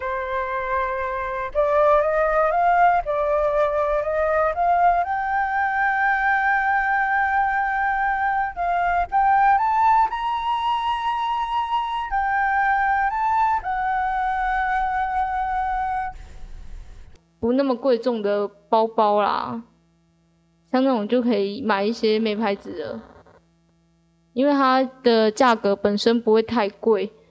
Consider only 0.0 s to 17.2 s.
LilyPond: \new Staff \with { instrumentName = "flute" } { \time 4/4 \tempo 4 = 119 c''2. d''4 | dis''4 f''4 d''2 | dis''4 f''4 g''2~ | g''1~ |
g''4 f''4 g''4 a''4 | ais''1 | g''2 a''4 fis''4~ | fis''1 | }